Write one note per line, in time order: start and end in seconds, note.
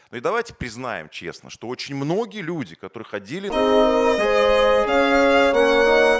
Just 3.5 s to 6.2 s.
3.50 4.17 C4
3.50 4.17 D#4
3.50 3.85 G#4
3.50 4.86 D#5
3.85 4.19 A#4
4.17 4.84 G#3
4.17 5.53 G#4
4.17 4.86 C5
4.85 5.52 C#4
4.85 6.20 C#5
4.85 5.53 F5
5.52 6.20 A#3
5.52 5.85 C#4
5.52 6.20 F#5
5.85 6.19 D#4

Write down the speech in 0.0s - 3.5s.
Ну и давайте признаем честно, что очень многие люди, которые ходили